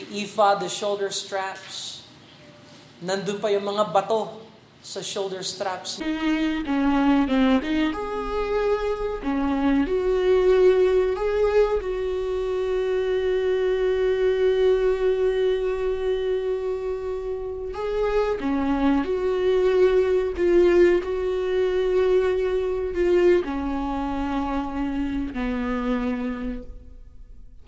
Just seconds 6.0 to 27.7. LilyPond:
\new Staff \with { instrumentName = "viola" } { \time 4/4 \tempo 4 = 93 dis'4 cis'4 c'8 dis'8 gis'4~ | gis'4 cis'4 fis'2 | gis'4 fis'2.~ | fis'1~ |
fis'2~ fis'16 gis'4 cis'8.~ | cis'16 fis'2 f'4 fis'8.~ | fis'2~ fis'16 f'8. cis'4~ | cis'2 b2 | }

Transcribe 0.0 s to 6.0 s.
ephod, the shoulder straps. Nandun pa yung mga bato sa shoulder straps